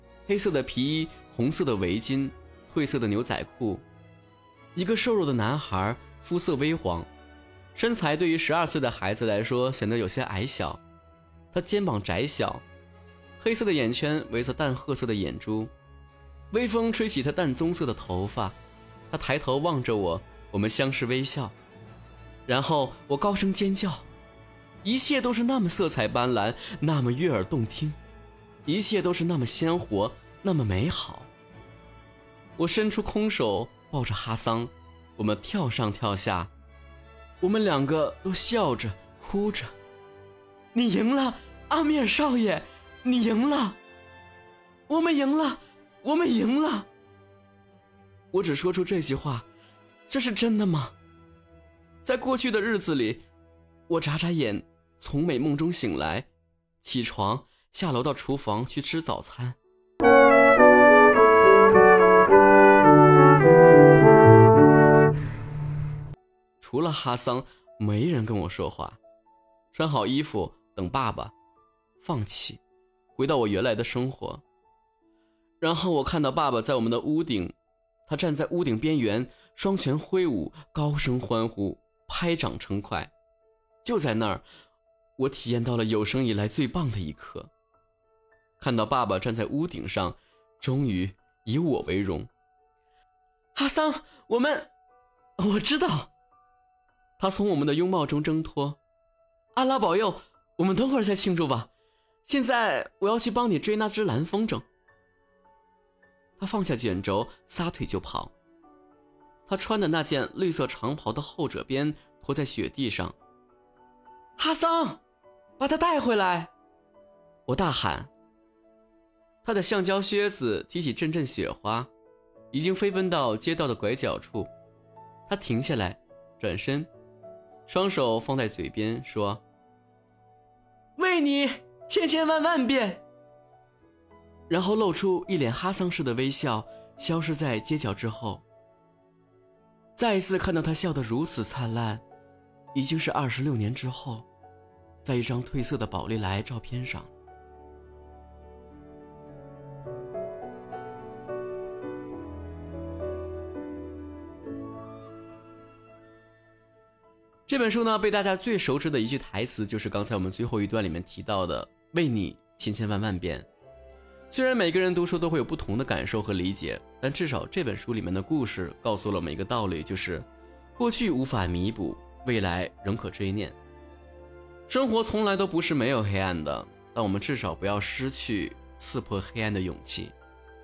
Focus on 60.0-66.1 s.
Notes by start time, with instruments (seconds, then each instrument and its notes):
60.00 tuba A#3, trombone C#4, horn C#5, trumpet F#5
60.30 trumpet E5
60.55 tuba B3, trombone D4, horn F#4, trumpet D5
60.86 horn G#4
61.14 tuba A3, trombone E4, horn A4, trumpet C#5
61.43 tuba G3
61.71 tuba F#3, trombone F#4, trumpet D5
61.98 trombone E4, trumpet C#5
62.27 tuba G3, trombone D4, horn G4, trumpet B4
62.81 tuba D3, horn F#4, trumpet A4
63.13 trombone C#4
63.39 tuba E3, trombone B3, horn E4, trumpet G4
63.69 tuba D3
63.97 tuba C#3, trombone A3
64.24 tuba A2
64.52 tuba D3, horn D4, trumpet F#4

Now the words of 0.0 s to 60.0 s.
黑色的皮衣，红色的围巾，褪色的牛仔裤，一个瘦弱的男孩，肤色微黄。身材对于十二岁的孩子来说显得有些矮小，他肩膀窄小，黑色的眼圈围着淡褐色的眼珠，微风吹起他淡棕色的头发，他抬头望着我，我们相视微笑，然后我高声尖叫，一切都是那么色彩斑斓，那么悦耳动听，一切都是那么鲜活，那么美好。我伸出空手抱着哈桑，我们跳上跳下。我们两个都笑着哭着，你赢了，阿米尔少爷，你赢了，我们赢了，我们赢了。我只说出这句话，这是真的吗？在过去的日子里，我眨眨眼，从美梦中醒来，起床下楼到厨房去吃早餐，